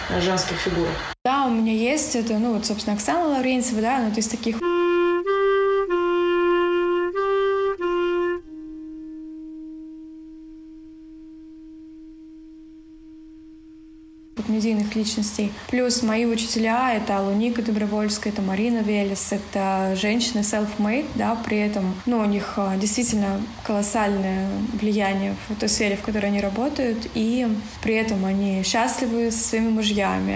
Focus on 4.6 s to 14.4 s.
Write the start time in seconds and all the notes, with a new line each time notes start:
4.60 F4
5.23 G4
5.87 F4
7.12 G4
7.78 F4
8.39 D#4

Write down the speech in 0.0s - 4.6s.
женских фигур? Да, у меня есть это, ну вот, собственно, Оксана Лаврентьева, да, ну, это из таких